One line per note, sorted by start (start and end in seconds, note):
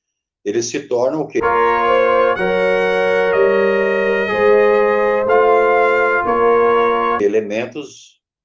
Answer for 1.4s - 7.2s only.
1.40 2.37 A#3
1.40 2.38 F4
1.40 1.86 A#4
1.40 2.35 C#5
1.87 2.35 C5
2.35 3.33 F#3
2.35 4.27 A#4
2.35 4.30 C#5
2.35 3.32 F#5
3.32 4.30 G3
3.32 5.25 D#5
4.27 5.25 G#3
4.27 5.24 G#4
4.27 6.25 C5
5.25 6.21 A3
5.25 7.20 F4
5.25 6.25 F5
6.25 7.20 A#3
6.25 7.20 A#4
6.25 7.20 C#5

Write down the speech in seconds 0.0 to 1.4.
eles se tornam o quê?